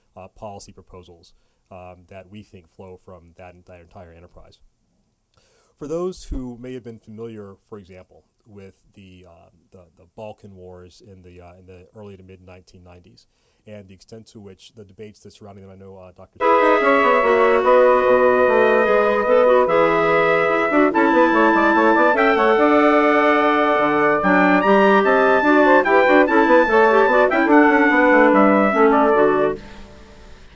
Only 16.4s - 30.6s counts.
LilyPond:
<<
  \new Staff \with { instrumentName = "trumpet" } { \time 4/4 \tempo 4 = 146 e''2. dis''4~ | dis''1 | e''2. a''4~ | a''2 g''8 fis''4.~ |
fis''2. g''4 | ais''4 a''2 g''4 | a''2~ a''8 g''8 fis''4~ | fis''4 e''4. d''4. | }
  \new Staff \with { instrumentName = "saxophone" } { \time 4/4 b'4 cis''2 b'4~ | b'1~ | b'2. a'8 b'8 | cis''8 d''8 cis''8 d''8 e''8 cis''8 d''4~ |
d''1~ | d''4 dis''4 d''8 c''8 b'4 | a'8 b'8 cis''4 d''8 e''16 a'4~ a'16 | b'2 a'2 | }
  \new Staff \with { instrumentName = "clarinet" } { \time 4/4 gis'2 fis'2~ | fis'2 gis'4 a'8 fis'8 | gis'2~ gis'8 fis'8 e'4~ | e'2 a'2~ |
a'2. d'4 | g'2 fis'4 g'8 fis'8 | e'4 a'8 g'8 fis'8 e'8 d'4~ | d'2 cis'4 fis'4 | }
  \new Staff \with { instrumentName = "bassoon" } { \time 4/4 e'8 dis'8 cis'8 b8 ais4 b4 | b,4 a4 gis4 b4 | e2 e'8 d'8 cis'8 b8 | a8 gis8 a8 b8 cis'8 a8 d'4~ |
d'2 d4 fis4 | g4 c'4 d'4 e'8 d'8 | cis'8 b8 a4 b8 cis'8 d'8 cis'8 | b8 a8 g4 a4 d4 | }
>>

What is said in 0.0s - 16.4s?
uh, policy proposals um, that we think flow from that entire, entire enterprise. For those who may have been familiar, for example, with the, uh, the, the, Balkan Wars in the, uh, in the early to mid 1990s, and the extent to which the debates that surrounding them, I know uh, Dr.